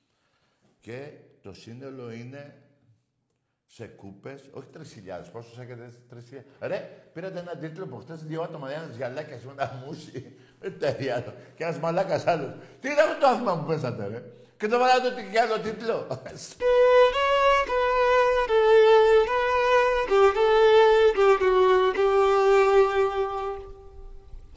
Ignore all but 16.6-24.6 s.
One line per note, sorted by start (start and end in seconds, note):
16.60 17.12 B4
17.12 17.66 C#5
17.67 18.47 B4
18.47 19.26 A4
19.26 20.07 B4
20.08 20.34 G4
20.34 21.14 A4
21.15 21.40 G4
21.40 21.94 F#4
21.95 23.56 G4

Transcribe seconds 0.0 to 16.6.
Και το σύνολο είναι σε κούπες, όχι 3.000, πόσους έχετε 3.000. Ρε, πήρατε ένα τίτλο που χτες δύο άτομα, ένας γυαλάκιας με ένα μουσι, με τέτοια και ένας μαλάκας άλλος. Τι είναι αυτό το άθλημα που πέσατε, ρε; Και το βάλατε και άλλο τίτλο.